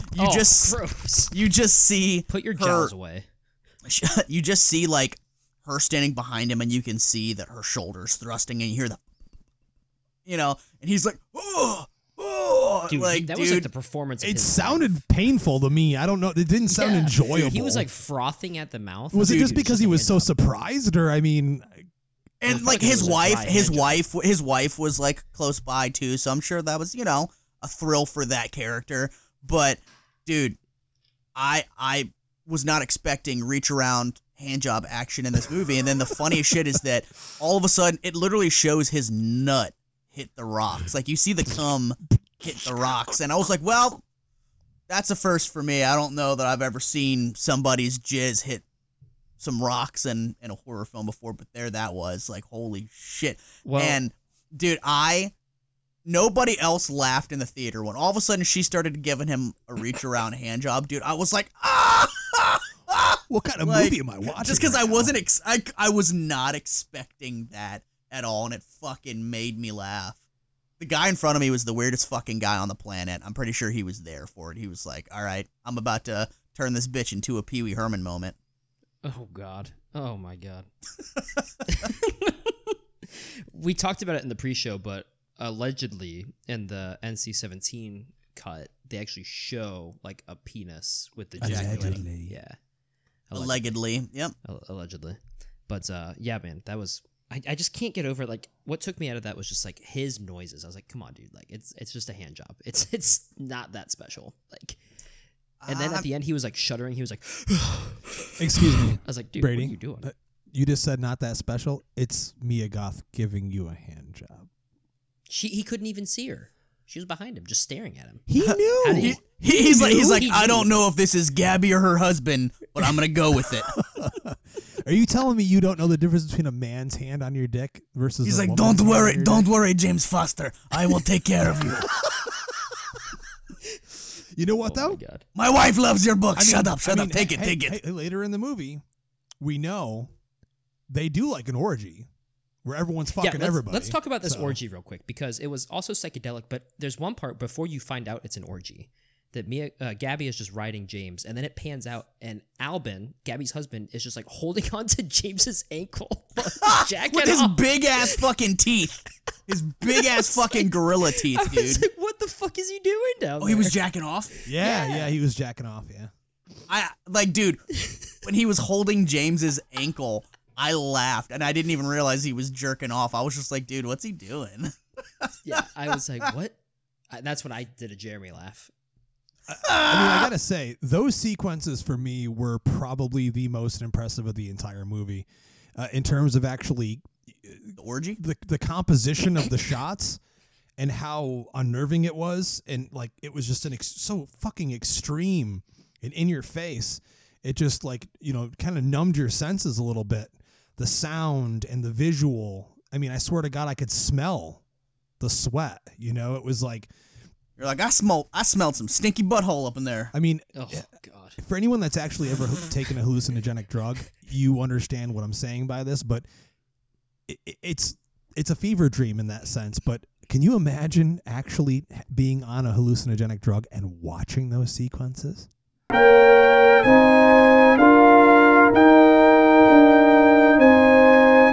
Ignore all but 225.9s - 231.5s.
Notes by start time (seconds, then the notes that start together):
225.90 A#3 A#4 C#5 G5
226.83 C4 D#4 C5 G#5
227.77 D4 F4 A#4 F5
228.72 D#4 G5
229.69 D4
230.57 C4 C5 G#5